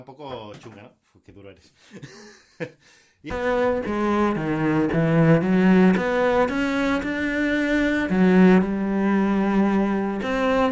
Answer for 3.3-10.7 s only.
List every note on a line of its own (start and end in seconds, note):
3.30 3.82 B3
3.86 4.36 G#3
4.36 4.89 D#3
4.92 5.41 E3
5.41 5.95 F#3
5.96 6.49 B3
6.49 7.02 C#4
7.02 8.09 D4
8.09 8.61 F#3
8.61 10.21 G3
10.22 10.72 C4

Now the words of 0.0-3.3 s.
un poco chunga, ¿no? Uf, qué duro eres. y